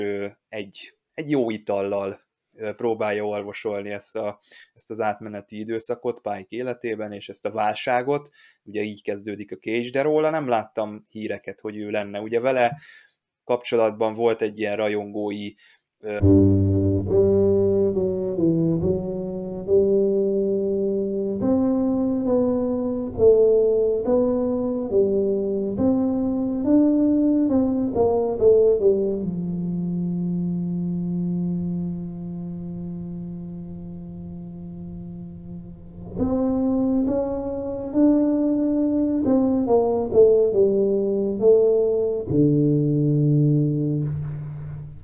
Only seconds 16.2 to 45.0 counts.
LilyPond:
\new Staff \with { instrumentName = "tuba" } { \time 4/4 \tempo 4 = 69 g,4 g4 fis8 e8 fis4 | g2 c'4 b4 | a4 b4 g4 c'4 | d'4 c'8 ais8 a8 g8 f4~ |
f1~ | f2. c'4 | cis'4 d'4. c'8 ais8 a8 | g4 a4 d2 | }